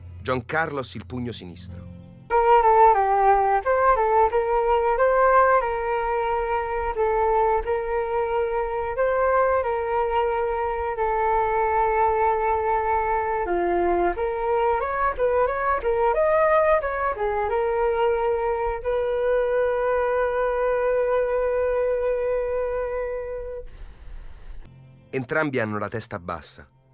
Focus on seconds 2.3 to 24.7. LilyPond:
\new Staff \with { instrumentName = "flute" } { \time 4/4 \tempo 4 = 90 ais'8 a'8 g'4 c''8 a'8 ais'4 | c''4 ais'2 a'4 | ais'2 c''4 ais'4~ | ais'4 a'2.~ |
a'8. f'4 ais'4 cis''8 b'8 cis''16~ | cis''16 ais'8 dis''4 cis''8 gis'8 ais'4~ ais'16~ | ais'8. b'2.~ b'16~ | b'1 | }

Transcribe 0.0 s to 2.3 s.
John Carlos il pugno sinistro.